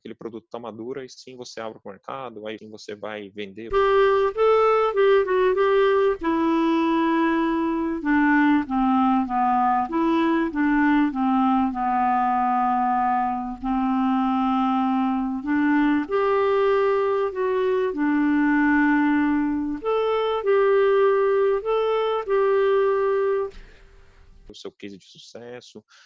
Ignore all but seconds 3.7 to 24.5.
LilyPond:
\new Staff \with { instrumentName = "clarinet" } { \time 4/4 \tempo 4 = 97 g'4 a'4 g'8 fis'8 g'4 | e'2. d'4 | c'4 b4 e'4 d'4 | c'4 b2. |
c'2. d'4 | g'2 fis'4 d'4~ | d'2 a'4 g'4~ | g'4 a'4 g'2 | }